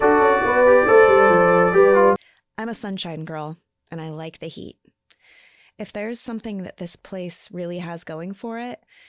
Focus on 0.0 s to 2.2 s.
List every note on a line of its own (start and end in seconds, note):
0.00 0.19 D4
0.00 0.66 F#4
0.00 0.42 A4
0.00 2.16 D5
0.19 0.41 C#4
0.44 0.87 B3
0.44 0.87 B4
0.66 0.87 G4
0.87 1.07 A3
0.87 1.72 A4
0.87 1.74 C5
1.07 1.29 G3
1.29 1.72 F3
1.72 2.16 G3
1.72 1.94 G4
1.72 2.16 B4
1.94 2.16 F4